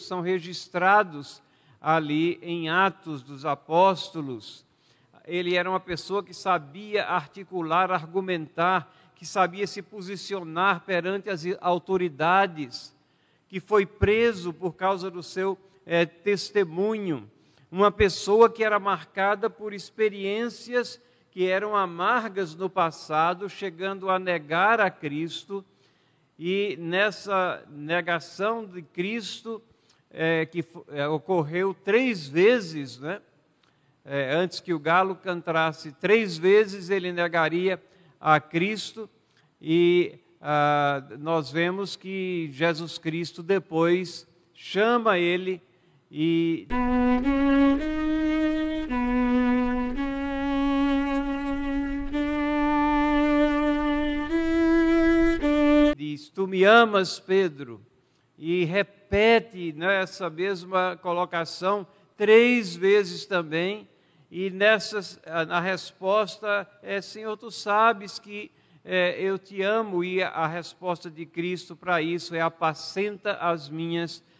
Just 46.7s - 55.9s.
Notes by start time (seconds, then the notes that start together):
46.70 B3
47.24 C#4
47.79 D#4
48.88 B3
49.95 C#4
52.11 D4
54.29 E4
55.41 D4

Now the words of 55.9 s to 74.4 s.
diz: Tu me amas, Pedro? E repete nessa mesma colocação três vezes também, e nessa, a resposta é: Senhor, tu sabes que é, eu te amo, e a resposta de Cristo para isso é apacenta as minhas